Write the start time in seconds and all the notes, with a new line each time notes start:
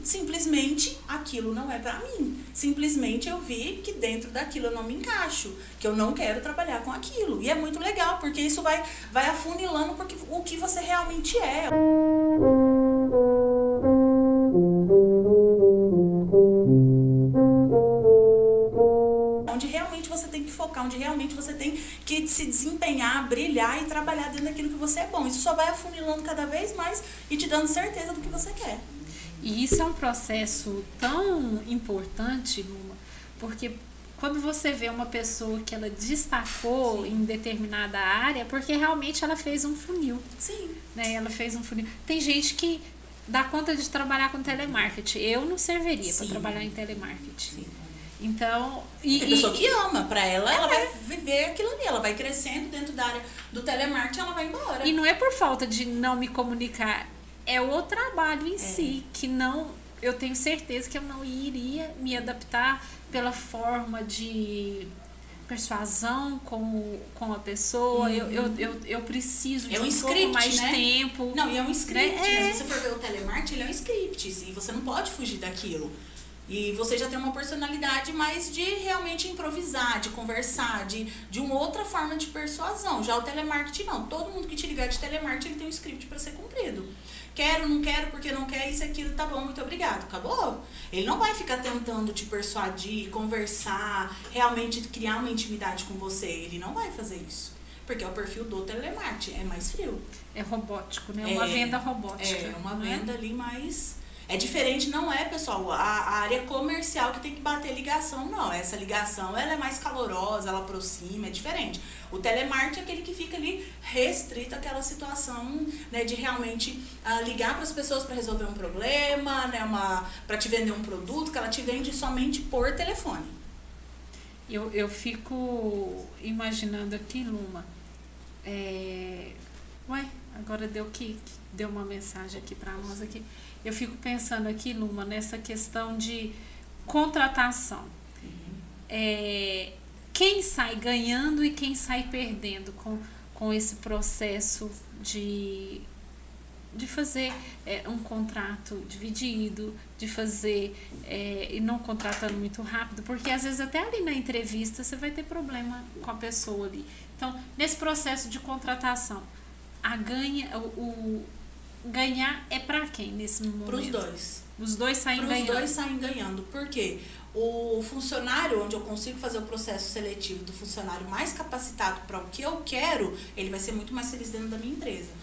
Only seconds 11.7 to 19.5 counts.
11.70 D#4
12.41 C4
13.11 B3
13.82 C4
14.52 F3
14.88 G3
15.23 G#3
15.58 G3
15.91 F3
16.31 G3
16.65 C3
17.34 C4
17.71 A#3
18.01 A3
18.74 A#3